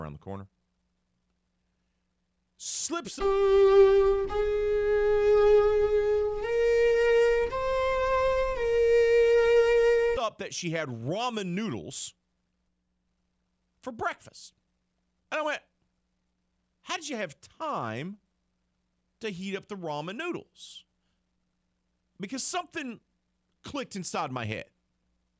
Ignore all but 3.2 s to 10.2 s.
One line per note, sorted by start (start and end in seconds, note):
3.20 4.25 G4
4.28 6.42 G#4
6.42 7.50 A#4
7.50 8.56 C5
8.56 10.16 A#4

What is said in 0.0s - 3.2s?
around the corner. Slips